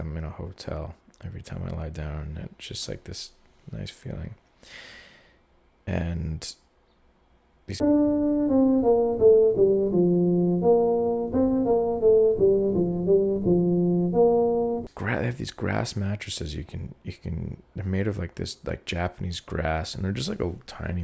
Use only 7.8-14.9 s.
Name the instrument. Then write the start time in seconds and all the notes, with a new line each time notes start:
tuba
7.80 D4
8.48 C4
8.83 A#3
9.19 A3
9.56 G3
9.92 F3
10.61 A#3
11.33 C4
11.65 A#3
12.00 A3
12.38 G3
12.74 F3
13.06 G3
13.45 F3
14.12 A#3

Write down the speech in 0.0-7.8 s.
I'm in a hotel every time I lie down. It's just like this nice feeling. And these